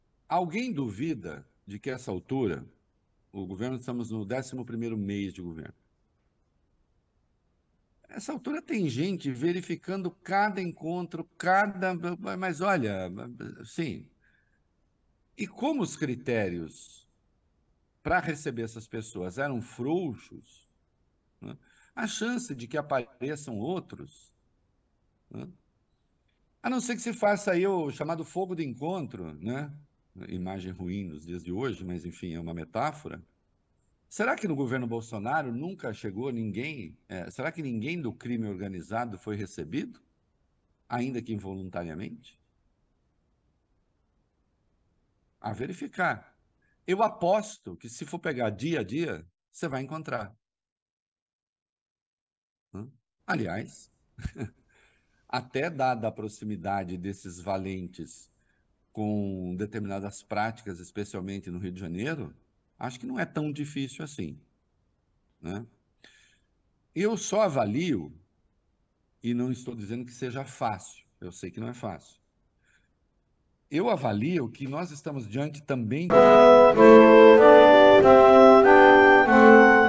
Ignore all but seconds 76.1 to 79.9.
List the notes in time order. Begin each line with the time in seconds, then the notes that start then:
76.10 G#3 B3 B4 E5
76.74 A3 E4 A4 C5
77.35 B3 D4 D5
77.69 G4
78.01 C4 E5
78.62 B3 D4 G5
79.26 A3 C4 A4 F#5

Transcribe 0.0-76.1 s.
alguém duvida de que essa altura, o governo, estamos no 11 mês de governo, essa altura tem gente verificando cada encontro, cada. Mas olha, sim. E como os critérios para receber essas pessoas eram frouxos, né? a chance de que apareçam outros né? A não ser que se faça aí o chamado fogo de encontro, né? Imagem ruim nos dias de hoje, mas enfim, é uma metáfora. Será que no governo Bolsonaro nunca chegou ninguém? É, será que ninguém do crime organizado foi recebido? Ainda que involuntariamente? A verificar. Eu aposto que se for pegar dia a dia, você vai encontrar. Aliás, até dada a proximidade desses valentes com determinadas práticas, especialmente no Rio de Janeiro, acho que não é tão difícil assim. Né? Eu só avalio, e não estou dizendo que seja fácil, eu sei que não é fácil. Eu avalio que nós estamos diante também